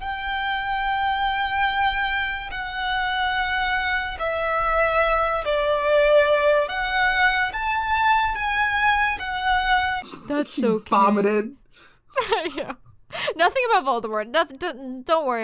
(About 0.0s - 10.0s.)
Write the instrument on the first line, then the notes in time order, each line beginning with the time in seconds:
violin
0.00 G5
2.50 F#5
4.19 E5
5.45 D5
6.68 F#5
7.53 A5
8.35 G#5
9.19 F#5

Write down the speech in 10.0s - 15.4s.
That's so vomited. yeah. Nothing about Voldemort. Nothing, don't, don't worry